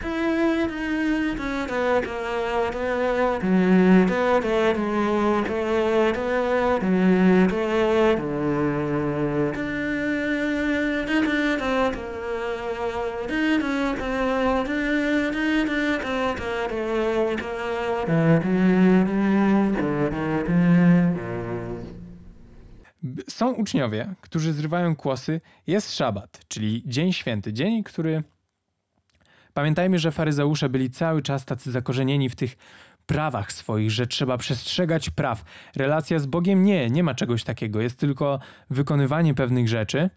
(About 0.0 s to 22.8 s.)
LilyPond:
\new Staff \with { instrumentName = "cello" } { \time 4/4 \tempo 4 = 88 e'4 dis'4 cis'8 b8 ais4 | b4 fis4 b8 a8 gis4 | a4 b4 fis4 a4 | d2 d'2~ |
d'16 dis'16 d'8 c'8 ais2 dis'8 | cis'8 c'4 d'4 dis'8 d'8 c'8 | ais8 a4 ais4 e8 fis4 | g4 d8 dis8 f4 ais,4 | }